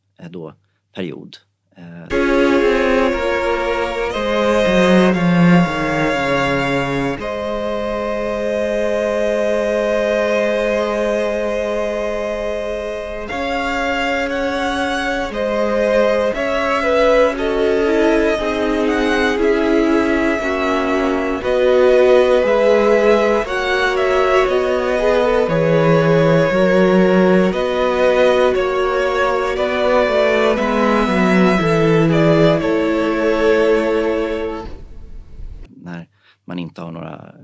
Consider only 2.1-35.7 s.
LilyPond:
<<
  \new Staff \with { instrumentName = "violin" } { \time 4/4 \tempo 4 = 59 cis''2 dis''4 f''4~ | f''4 dis''2.~ | dis''2. f''4 | fis''4 dis''4 e''4 dis''4~ |
dis''8 fis''8 e''2 dis''4 | e''4 fis''8 e''8 dis''4 cis''4~ | cis''4 dis''4 cis''4 d''4 | e''4. d''8 cis''2 | }
  \new Staff \with { instrumentName = "violin" } { \time 4/4 gis'4 ais'4 c''4 cis''4~ | cis''4 c''2.~ | c''2. cis''4~ | cis''4 c''4 cis''8 b'8 a'4 |
gis'2 fis'4 b'4~ | b'4 cis''4. b'4. | ais'4 b'4 cis''4 b'4~ | b'4 a'8 gis'8 a'2 | }
  \new Staff \with { instrumentName = "viola" } { \time 4/4 f'2 gis'2~ | gis'1~ | gis'1~ | gis'2. fis'8 e'8 |
dis'4 e'4 cis'4 fis'4 | gis'4 fis'4. gis'16 a'16 gis'4 | fis'1 | b4 e'2. | }
  \new Staff \with { instrumentName = "cello" } { \time 4/4 cis'8 c'8 ais4 gis8 fis8 f8 dis8 | cis4 gis2.~ | gis2. cis'4~ | cis'4 gis4 cis'2 |
c'4 cis'4 ais4 b4 | gis4 ais4 b4 e4 | fis4 b4 ais4 b8 a8 | gis8 fis8 e4 a2 | }
>>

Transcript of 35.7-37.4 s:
när man inte har några